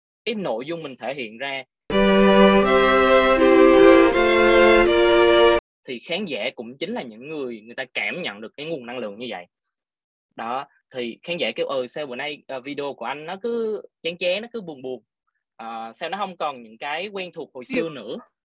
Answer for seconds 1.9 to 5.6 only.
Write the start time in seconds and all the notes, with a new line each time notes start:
1.90 G3 G4 B4 D5
2.61 C4 C5 E5
3.36 E4 G4 C5
3.79 A#3
4.11 A3 F4 C5 F5
4.86 A#3 A#4 D5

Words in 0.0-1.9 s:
cái nội dung mình thể hiện ra